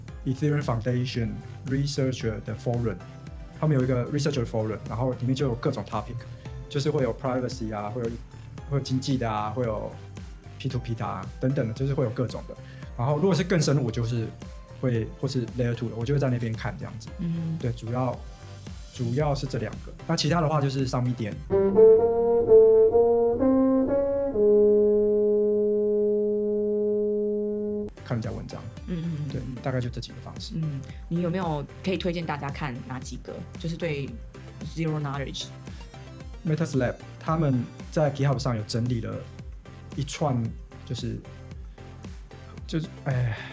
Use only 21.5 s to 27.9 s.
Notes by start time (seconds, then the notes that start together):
21.50 G3
21.74 A3
21.98 A#3
22.47 A3
22.90 A#3
23.39 C4
23.87 C#4
24.32 G#3